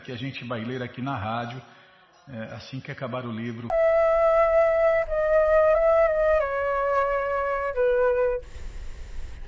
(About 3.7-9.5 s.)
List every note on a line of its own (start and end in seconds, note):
3.70 5.05 E5
5.07 5.74 D#5
5.74 6.07 E5
6.07 6.40 D#5
6.40 7.74 C#5
7.74 8.41 B4